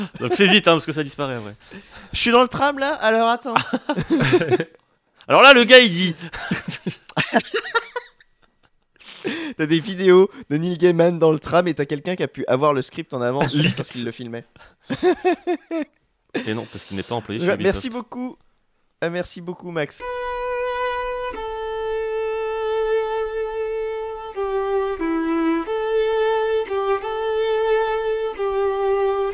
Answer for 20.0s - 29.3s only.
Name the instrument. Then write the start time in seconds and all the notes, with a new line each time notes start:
violin
20.00 B4
21.35 A4
24.34 G4
25.00 E4
25.66 A4
26.68 G4
27.01 A4
28.37 G4